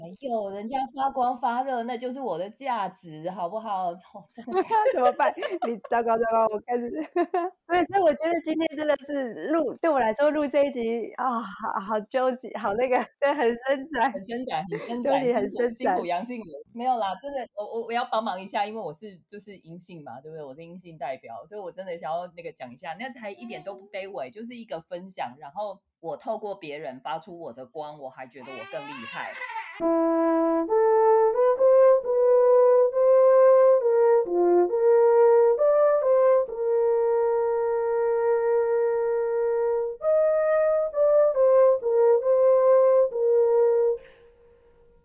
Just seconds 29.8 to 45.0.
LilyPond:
\new Staff \with { instrumentName = "horn" } { \time 4/4 \tempo 4 = 135 e'2 a'4. b'8 | c''4 b'2 c''4~ | c''4 ais'4 f'4 ais'4~ | ais'4 d''4 c''4 ais'4~ |
ais'1~ | ais'2. dis''4~ | dis''4 d''4 c''4 ais'4 | c''2 ais'2 | }